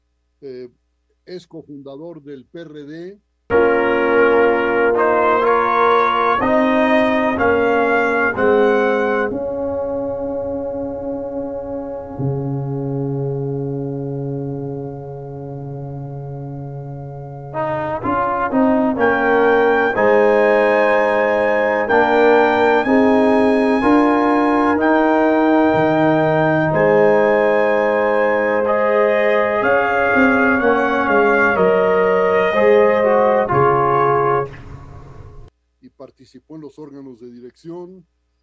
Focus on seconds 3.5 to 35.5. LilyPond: <<
  \new Staff \with { instrumentName = "trumpet" } { \time 4/4 \tempo 4 = 62 ais'4. c''8 cis''4 dis''4 | f''4 fis''4 f''2~ | f''1~ | f''1 |
g''4 gis''2 g''4 | gis''2 g''2 | gis''2 dis''4 f''4 | fis''8 f''8 dis''2 cis''4 | }
  \new Staff \with { instrumentName = "horn" } { \time 4/4 f'2 ais'4 gis'4~ | gis'1~ | gis'1~ | gis'1 |
ais'4 c''2 ais'4 | gis'4 ais'2. | c''2. cis''4~ | cis''2 c''4 gis'4 | }
  \new Staff \with { instrumentName = "trombone" } { \time 4/4 cis'4. dis'8 f'4 dis'4 | cis'4 c'4 cis'2~ | cis'1~ | cis'2~ cis'8 dis'8 f'8 dis'8 |
cis'4 dis'2 d'4 | dis'4 f'4 dis'2~ | dis'2 gis'2 | cis'4 ais'4 gis'8 fis'8 f'4 | }
  \new Staff \with { instrumentName = "tuba" } { \time 4/4 ais2. c'4 | ais4 gis4 cis'2~ | cis'4 cis2.~ | cis2. cis'8 c'8 |
ais4 gis2 ais4 | c'4 d'4 dis'4 dis4 | gis2. cis'8 c'8 | ais8 gis8 fis4 gis4 cis4 | }
>>